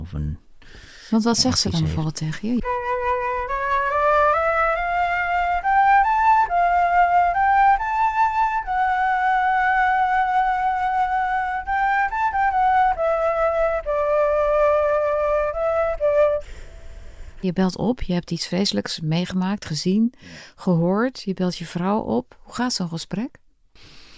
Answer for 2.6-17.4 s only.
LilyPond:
\new Staff \with { instrumentName = "flute" } { \time 4/4 \tempo 4 = 139 b'2 cis''4 d''4 | e''4 f''2 g''4 | a''4 f''2 g''4 | a''2 fis''2~ |
fis''1~ | fis''4 g''4 a''8 g''8 fis''4 | e''2 d''2~ | d''2 e''4 d''4 | }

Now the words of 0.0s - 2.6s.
Of een Want wat zegt ze dan bijvoorbeeld tegen je?